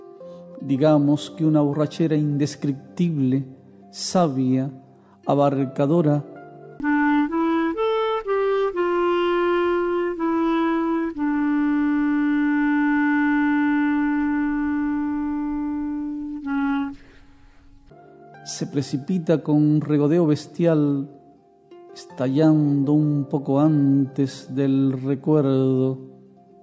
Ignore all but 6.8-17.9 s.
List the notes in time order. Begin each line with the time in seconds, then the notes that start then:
6.80 D4
7.28 E4
7.74 A4
8.25 G4
8.73 F4
10.16 E4
11.14 D4
16.42 C#4